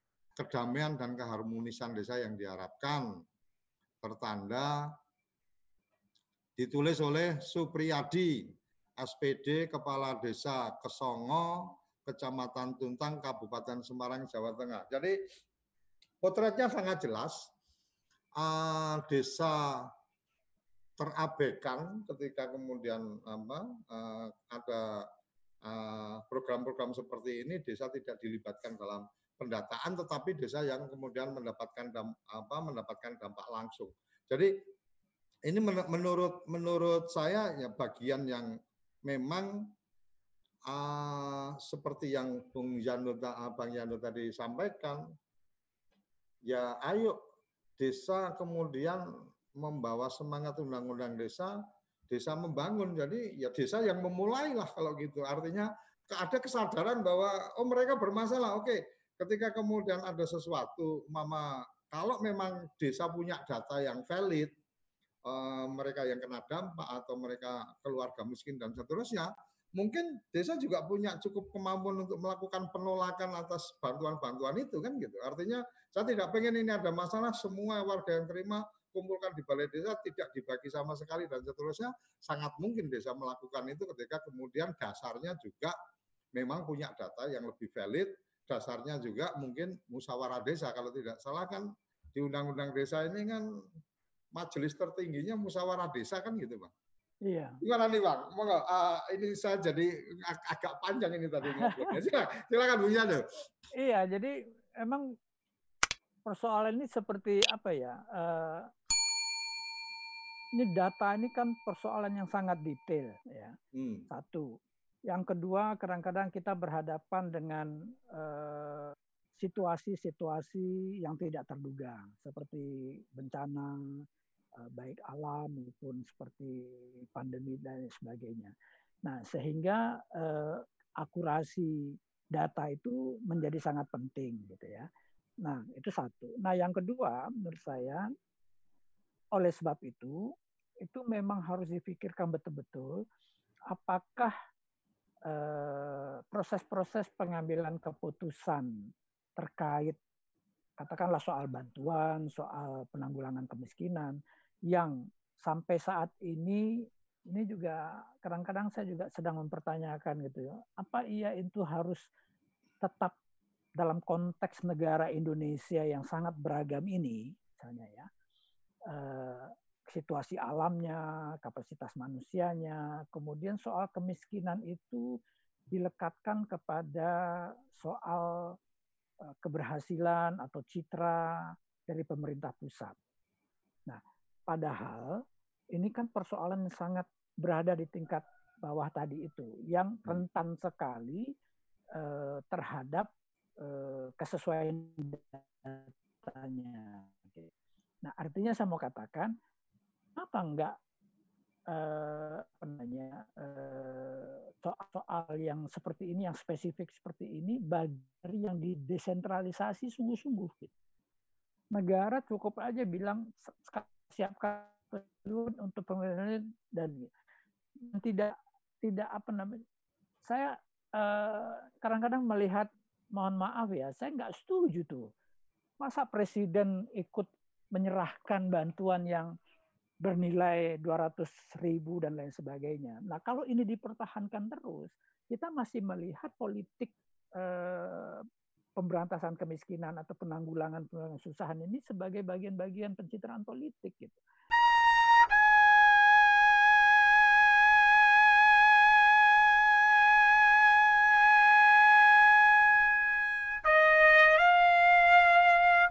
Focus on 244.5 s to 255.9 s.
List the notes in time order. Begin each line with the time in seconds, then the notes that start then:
244.50 A#5
245.29 G#5
253.64 D#5
254.37 F5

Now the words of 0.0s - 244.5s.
kedamaian dan keharmonisan desa yang diharapkan. Tertanda ditulis oleh Supriyadi, SPD Kepala Desa Kesongo, Kecamatan Tuntang, Kabupaten Semarang, Jawa Tengah. Jadi potretnya sangat jelas. Uh, desa terabaikan ketika kemudian apa, uh, ada Eh, program-program seperti ini desa tidak dilibatkan dalam pendataan tetapi desa yang kemudian mendapatkan damp, apa mendapatkan dampak langsung. Jadi ini menurut menurut saya ya bagian yang memang uh, seperti yang Bung Yano Bang Yano tadi sampaikan ya ayo desa kemudian membawa semangat undang-undang desa desa membangun. Jadi ya desa yang memulai lah kalau gitu. Artinya ada kesadaran bahwa oh mereka bermasalah. Oke, ketika kemudian ada sesuatu, mama kalau memang desa punya data yang valid, eh, mereka yang kena dampak atau mereka keluarga miskin dan seterusnya, mungkin desa juga punya cukup kemampuan untuk melakukan penolakan atas bantuan-bantuan itu kan gitu. Artinya saya tidak pengen ini ada masalah semua warga yang terima kumpulkan di balai desa tidak dibagi sama sekali dan seterusnya sangat mungkin desa melakukan itu ketika kemudian dasarnya juga memang punya data yang lebih valid dasarnya juga mungkin musyawarah desa kalau tidak salah kan di undang-undang desa ini kan majelis tertingginya musyawarah desa kan gitu bang Iya. Gimana nih bang? Monggo, uh, ini saya jadi ag agak panjang ini tadi. silakan, silakan Bu Yano. Iya, jadi emang persoalan ini seperti apa ya? Uh, ini data ini kan persoalan yang sangat detail ya. Hmm. Satu. Yang kedua, kadang-kadang kita berhadapan dengan situasi-situasi uh, yang tidak terduga, seperti bencana, baik alam maupun seperti pandemi dan sebagainya. Nah, sehingga uh, akurasi data itu menjadi sangat penting, gitu ya. Nah, itu satu. Nah, yang kedua, menurut saya oleh sebab itu, itu memang harus dipikirkan betul-betul apakah eh, proses-proses pengambilan keputusan terkait katakanlah soal bantuan, soal penanggulangan kemiskinan yang sampai saat ini ini juga kadang-kadang saya juga sedang mempertanyakan gitu ya, apa iya itu harus tetap dalam konteks negara Indonesia yang sangat beragam ini, misalnya ya, eh, situasi alamnya, kapasitas manusianya, kemudian soal kemiskinan itu dilekatkan kepada soal uh, keberhasilan atau citra dari pemerintah pusat. Nah, padahal ini kan persoalan yang sangat berada di tingkat bawah tadi itu, yang hmm. rentan sekali uh, terhadap uh, kesesuaian datanya. Nah, artinya saya mau katakan, apa enggak eh, apa namanya soal-soal yang seperti ini, yang spesifik seperti ini, bagi yang didesentralisasi sungguh-sungguh. Gitu negara cukup aja bilang siapkan untuk pemerintahan dan tidak tidak apa namanya saya eh, kadang-kadang uh, melihat mohon maaf ya saya nggak setuju tuh masa presiden ikut menyerahkan bantuan yang bernilai 200 ribu dan lain sebagainya. Nah kalau ini dipertahankan terus, kita masih melihat politik eh, pemberantasan kemiskinan atau penanggulangan kesusahan ini sebagai bagian-bagian pencitraan politik gitu.